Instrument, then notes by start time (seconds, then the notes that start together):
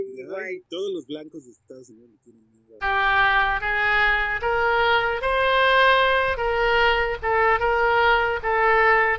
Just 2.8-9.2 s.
oboe
2.81 G4
3.60 G#4
4.41 A#4
5.21 C5
6.37 A#4
7.22 A4
7.59 A#4
8.43 A4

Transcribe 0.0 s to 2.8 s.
Sí, que, ay, todos los blancos de Estados Unidos le tienen miedo